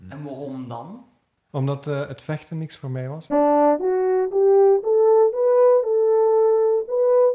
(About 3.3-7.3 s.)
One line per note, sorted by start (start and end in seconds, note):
3.30 3.79 D4
3.79 4.30 F#4
4.31 4.82 G4
4.83 5.32 A4
5.32 5.83 B4
5.83 6.85 A4
6.88 7.35 B4